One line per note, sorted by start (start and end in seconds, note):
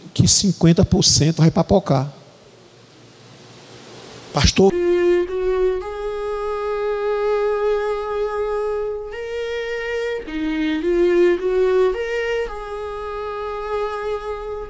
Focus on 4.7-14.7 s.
4.70 5.26 F4
5.28 5.81 F#4
5.81 9.12 G#4
9.12 10.23 A#4
10.27 10.82 D#4
10.82 11.37 F4
11.39 11.94 F#4
11.94 12.47 A#4
12.47 14.69 G#4